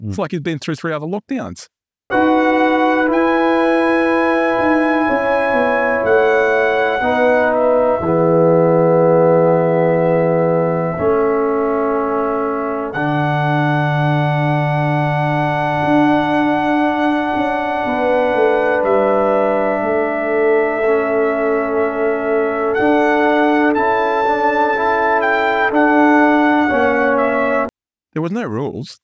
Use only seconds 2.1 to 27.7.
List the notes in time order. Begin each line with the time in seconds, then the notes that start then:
2.10 D#4 F#4 B4 F#5
3.06 E4 G#5
4.58 D#4
5.06 C#4 C#5
5.52 B3
6.03 A3 F#5
7.01 B3 D#4 B4
7.52 E5
7.99 E3 B3 G#4
10.96 A3 C#4 A4
12.92 D3 D4 F#5
15.84 D4
17.35 C#4
17.85 B3 B4
18.34 A3
18.83 G3 E5
19.81 A3 A4
20.84 C#4
22.74 D4 F#5
23.74 C#4 E4 A5
24.25 D4
24.75 E4
25.21 G5
25.70 D4 F#5
26.67 A#3 C#4 C#5
27.17 E5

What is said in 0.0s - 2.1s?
It's Mm. like he's been through three other lockdowns.